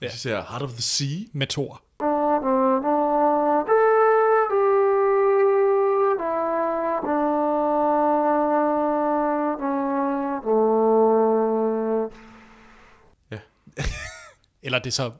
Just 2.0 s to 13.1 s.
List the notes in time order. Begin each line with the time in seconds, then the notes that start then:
2.00 D4
2.41 C4
2.81 D4
3.67 A4
4.49 G4
6.18 E4
7.05 D4
9.58 C#4
10.42 A3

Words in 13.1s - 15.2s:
Ja. Eller det er så...